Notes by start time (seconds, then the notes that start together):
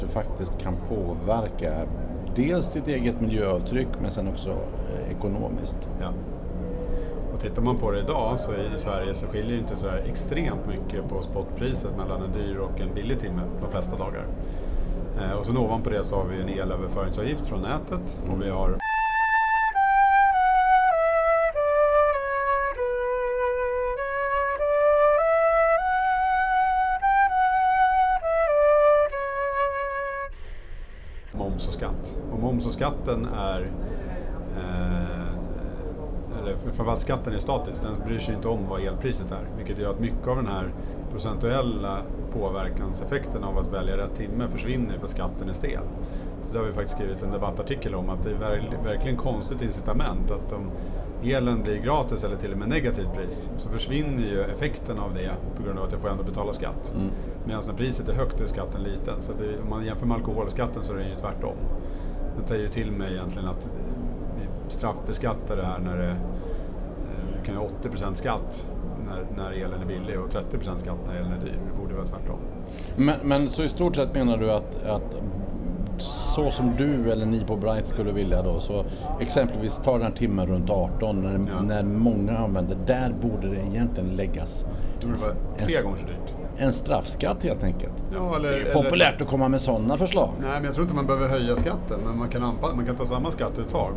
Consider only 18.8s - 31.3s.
18.80 A5
19.74 G5
20.32 F#5
20.90 E5
21.54 D5
22.12 C#5
22.76 B4
23.96 C#5
24.58 D5
25.17 E5
25.77 F#5
27.01 G5
27.28 F#5
28.21 E5
28.47 D5
29.11 C#5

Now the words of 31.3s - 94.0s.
moms och skatt. Och moms och skatten är eh, framförallt skatten är statisk, den bryr sig inte om vad elpriset är. Vilket gör att mycket av den här procentuella påverkanseffekten av att välja rätt timme försvinner för att skatten är stel. Så det har vi faktiskt skrivit en debattartikel om att det är verkligen konstigt incitament att om elen blir gratis eller till och med negativt pris så försvinner ju effekten av det på grund av att jag får ändå betala skatt. Mm. Medan när priset är högt är skatten liten. Så det, om man jämför med alkoholskatten så är det ju tvärtom. Den tar ju till mig egentligen att vi straffbeskattar det här när det, ju 80% skatt när, när elen är billig och 30% skatt när elen är dyr. Det borde vara tvärtom. Men, men så i stort sett menar du att, att så som du eller ni på Bright skulle vilja då. Så exempelvis ta den här timmen runt 18 när, ja. när många använder. Där borde det egentligen läggas. Det borde vara tre gånger så dyrt. En straffskatt helt enkelt. Ja, eller, det är populärt eller, att komma med sådana förslag. Nej, men jag tror inte man behöver höja skatten. Men man kan, anpassa, man kan ta samma skatteuttag.